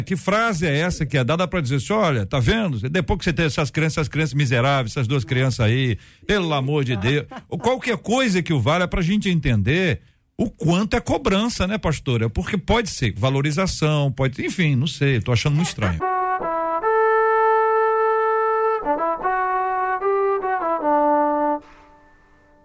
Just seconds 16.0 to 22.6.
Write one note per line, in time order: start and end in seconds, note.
16.00 16.40 F#4
16.42 16.82 E4
16.82 18.82 A4
18.84 18.97 D4
18.97 19.17 E4
19.22 20.00 F#4
20.00 20.40 G4
20.41 20.61 F#4
20.61 20.81 E4
20.81 21.61 D4